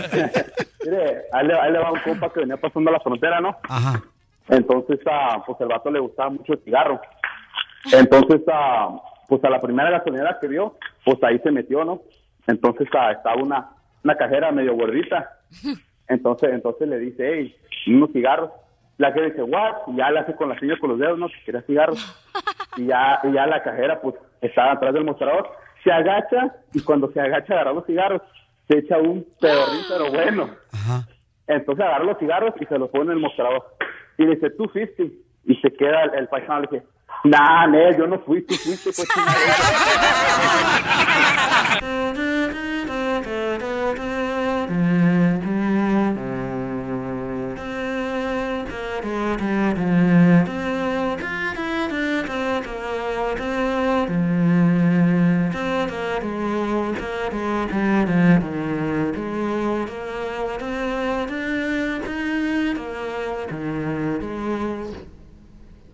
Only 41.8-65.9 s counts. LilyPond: \new Staff \with { instrumentName = "cello" } { \time 4/4 \tempo 4 = 83 c'8 d'8 dis'8 c'8 a8 b8 c'4 | f4 g4 c2 | c'4. ais8 gis8 g8 f4 | c'4 f'8 e'8 d'8 c'8 ais4 |
c'4 f2 c'8 ais8 | gis4 ais8 gis8 g8 f8 dis4 | gis4 ais4 c'4 d'4 | dis'4 ais4 dis4 gis4 | }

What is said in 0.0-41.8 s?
Mire, ahí le, ahí le va un compa que venía pasando la frontera, ¿no? Ajá. Entonces, ah, pues el vato le gustaba mucho el cigarro. Entonces, ah, pues a la primera gasolinera que vio, pues ahí se metió, ¿no? Entonces ah, estaba una, una cajera medio gordita. Entonces, entonces le dice, hey, unos cigarros. La que dice, what? Y ya le hace con la señal con los dedos, ¿no? Que quería cigarros. Y ya, y ya la cajera, pues, estaba atrás del mostrador. Se agacha y cuando se agacha a agarrar los cigarros, se echa un pedorrín, pero bueno. Entonces agarra los cigarros y se los pone en el mostrador. Y le dice, tú fuiste. Y se queda el, el paisano, le dice, nah, ne, yo no fui, tú fuiste, pues.